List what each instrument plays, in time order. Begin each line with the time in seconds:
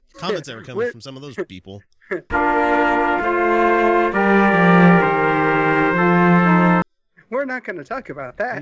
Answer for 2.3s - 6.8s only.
2.30 cello A#3, saxophone D4, trumpet F4 A#4
3.20 cello A3, saxophone F4, trumpet C5
4.12 cello G3, saxophone G4, trumpet A#4 D5
4.53 cello F3
5.01 cello D#3, trumpet C5
5.92 cello F3, saxophone F4, trumpet A4
6.42 saxophone D#4